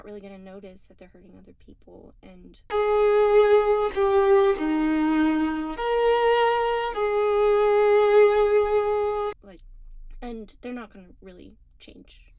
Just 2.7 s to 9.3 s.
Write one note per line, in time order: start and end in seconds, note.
2.70 3.90 G#4
3.94 4.54 G4
4.58 5.77 D#4
5.77 6.93 A#4
6.93 9.33 G#4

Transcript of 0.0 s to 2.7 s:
really going to notice that they're hurting other people and